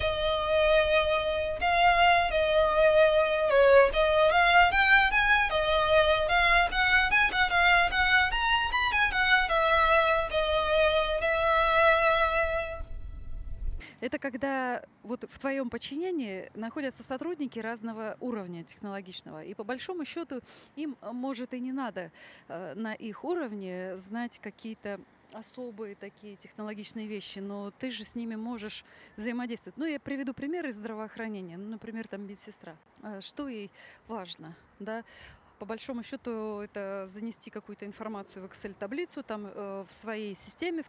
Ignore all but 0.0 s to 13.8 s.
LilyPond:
\new Staff \with { instrumentName = "violin" } { \time 4/4 \tempo 4 = 150 dis''1 | f''4.~ f''16 dis''2~ dis''16~ | dis''8. cis''4 dis''4 f''4 g''16~ | g''8. gis''4 dis''2 f''16~ |
f''8. fis''4 gis''8 fis''8 f''4 fis''16~ | fis''8. ais''4 b''8 gis''8 fis''4 e''16~ | e''4.~ e''16 dis''2~ dis''16 | e''1 | }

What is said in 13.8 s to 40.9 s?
Это когда вот в твоем подчинении находятся сотрудники разного уровня технологичного. И по большому счету им, э, может, и не надо э, на их уровне знать какие-то особые такие технологичные вещи, но ты же с ними можешь взаимодействовать. Ну, я приведу пример из здравоохранения. Ну, например, там медсестра. А Что ей важно, да? По большому счету это занести какую-то информацию в Excel-таблицу там э, в своей системе, в